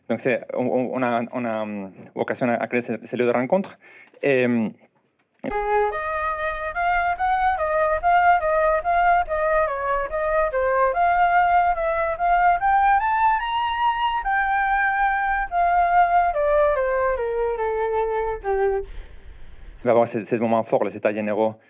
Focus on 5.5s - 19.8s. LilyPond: \new Staff \with { instrumentName = "flute" } { \time 4/4 \tempo 4 = 144 gis'4 dis''2 f''4 | fis''4 dis''4 f''4 dis''4 | f''4 dis''4 cis''4 dis''4 | c''4 f''2 e''4 |
f''4 g''4 a''4 ais''4~ | ais''4 g''2. | f''2 d''4 c''4 | ais'4 a'2 g'4 | }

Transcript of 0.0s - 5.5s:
donc on, a, on a vocation à créer ces, lieux de rencontre. Il